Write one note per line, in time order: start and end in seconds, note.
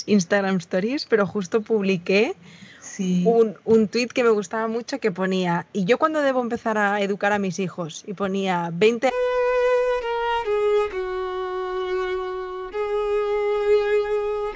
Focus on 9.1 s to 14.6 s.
9.10 10.01 B4
10.01 10.45 A#4
10.45 10.90 G#4
10.92 12.71 F#4
12.71 14.53 G#4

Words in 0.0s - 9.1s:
Instagram stories, pero justo publiqué un, un tuit que me gustaba mucho que ponía, y yo cuando debo empezar a educar a mis hijos, y ponía 20